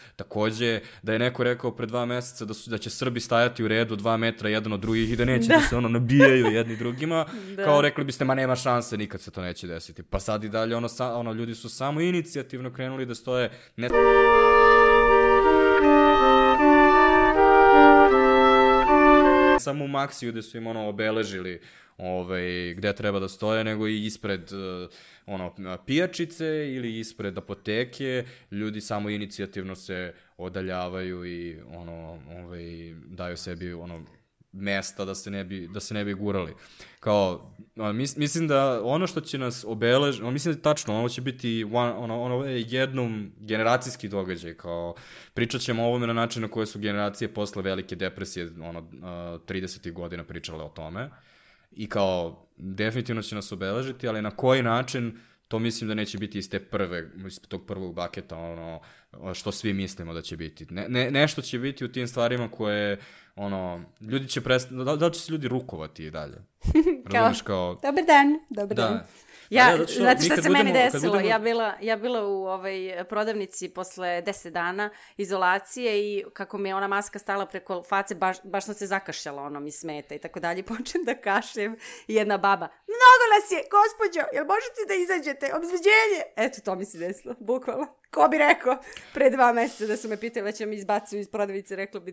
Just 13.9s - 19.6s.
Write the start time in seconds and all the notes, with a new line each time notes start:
13.90 A#3 G4 D5 A#5
14.30 G#4
15.07 G4
15.42 D#4 A#4
15.79 D4 D#5 A5
16.18 C4
16.57 D4 F#4 D5
16.93 D#4
17.33 G4 A#4 G5
17.72 D4
18.09 C4 E5 A5
18.84 D4 F#4 D5
19.24 C5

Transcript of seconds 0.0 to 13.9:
Takođe, da je neko rekao pre dva meseca da, su, da će Srbi stajati u redu dva metra jedan od drugih i da neće da, da se, ono, nabijaju jedni drugima, da. kao rekli biste, ma nema šanse, nikad se to neće desiti. Pa sad i dalje, ono, sa, ono ljudi su samo inicijativno krenuli da stoje, ne